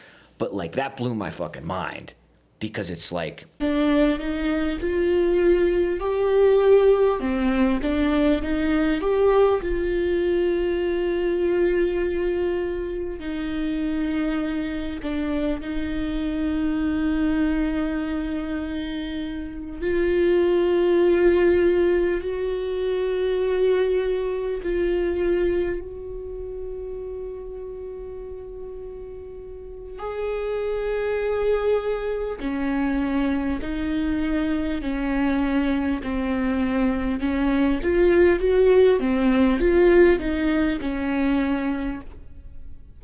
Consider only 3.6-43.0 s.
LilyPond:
\new Staff \with { instrumentName = "viola" } { \time 4/4 \tempo 4 = 50 d'8 dis'8 f'4 g'4 c'8 d'8 | dis'8 g'8 f'2. | dis'4. d'8 dis'2~ | dis'4. f'2 fis'8~ |
fis'4. f'4 fis'4.~ | fis'2 gis'2 | cis'4 dis'4 cis'4 c'4 | cis'8 f'8 fis'8 c'8 f'8 dis'8 cis'4 | }